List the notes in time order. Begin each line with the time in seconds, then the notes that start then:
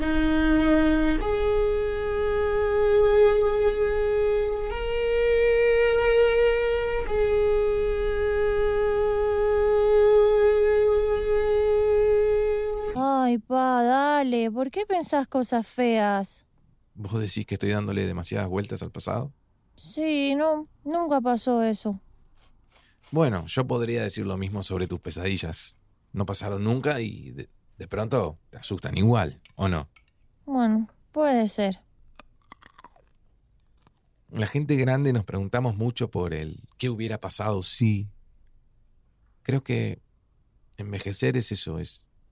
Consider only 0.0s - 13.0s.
0.00 D#4
1.20 G#4
4.70 A#4
7.06 G#4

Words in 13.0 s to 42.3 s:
Ay, pa, dale, ¿por qué pensás cosas feas? ¿Vos decís que estoy dándole demasiadas vueltas al pasado? Sí, no, nunca pasó eso. Bueno, yo podría decir lo mismo sobre tus pesadillas. No pasaron nunca y de, de pronto te asustan igual, ¿o no? Bueno, puede ser. La gente grande nos preguntamos mucho por el qué hubiera pasado si. Creo que envejecer es eso, es